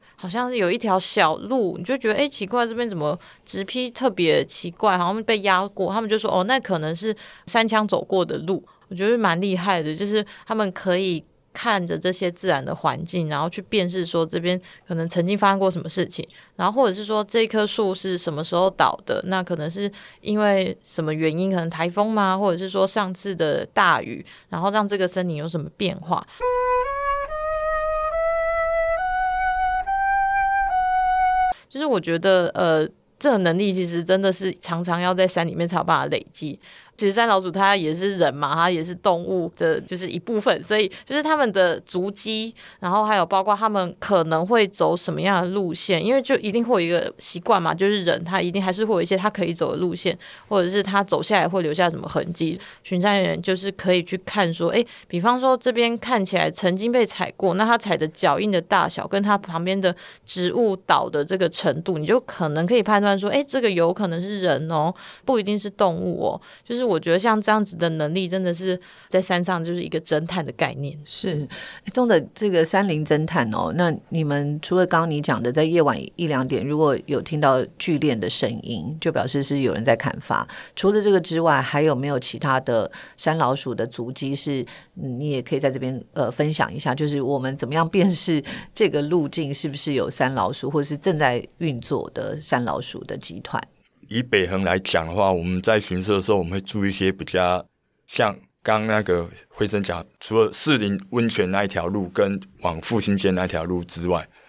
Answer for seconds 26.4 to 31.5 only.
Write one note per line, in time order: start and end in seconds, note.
26.40 26.83 B4
26.83 27.26 C#5
27.27 28.11 D#5
28.11 28.96 E5
28.96 29.82 F#5
29.85 30.69 G5
30.69 31.52 F#5